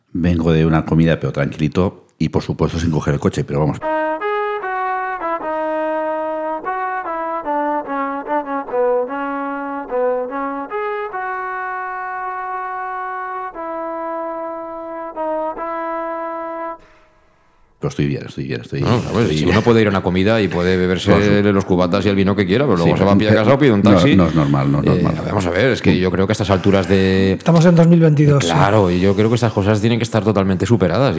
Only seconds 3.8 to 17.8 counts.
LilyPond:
\new Staff \with { instrumentName = "trombone" } { \time 4/4 \tempo 4 = 148 dis'4 gis'4 fis'4. e'8 | dis'2. fis'4 | e'4 d'4 cis'4 d'8 cis'8 | b4 cis'2 b4 |
cis'4 gis'4 fis'2~ | fis'1 | e'1 | dis'4 e'2. | }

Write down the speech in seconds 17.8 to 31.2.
pero estoy bien, estoy bien, estoy, no, Si uno puede ir a una comida y puede beberse los cubatas y el vino que quiera, pero luego se va a pie a casa o pide un taxi. No, es normal, no es eh, normal. vamos a ver, es que yo creo que a estas alturas de... Estamos en 2022. Claro, y yo creo que estas cosas tienen que estar totalmente superadas.